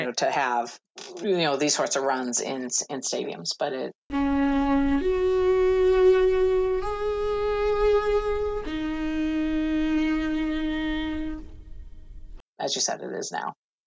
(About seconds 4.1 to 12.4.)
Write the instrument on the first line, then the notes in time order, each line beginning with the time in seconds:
viola
4.10 C#4
5.01 F#4
6.81 G#4
8.65 D#4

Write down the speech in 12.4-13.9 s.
as you said, it is now.